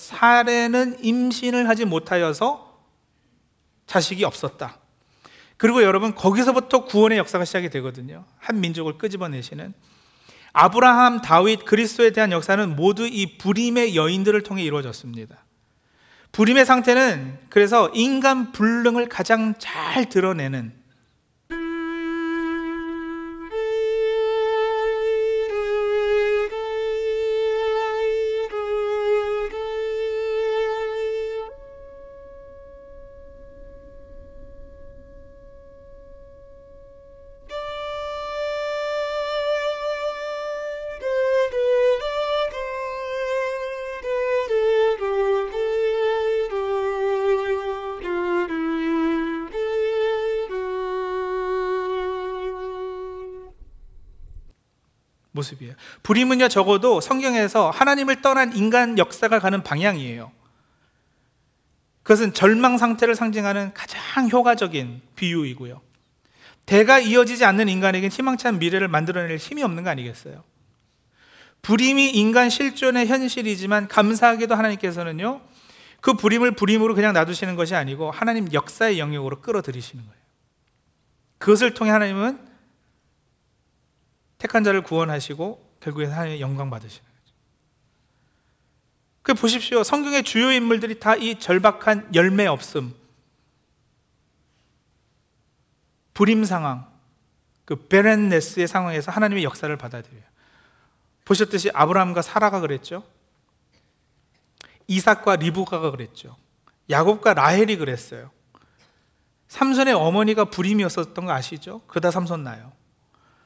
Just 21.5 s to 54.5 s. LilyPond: \new Staff \with { instrumentName = "violin" } { \time 4/4 \tempo 4 = 60 e'2 a'2 | gis'4 a'2 gis'4 | a'2 cis''2~ | cis''1 |
d''2.~ d''8 c''8 | b'8 d''8 c''4. b'8 a'8 g'8 | a'4 g'4. f'8 e'4 | a'4 fis'2. | }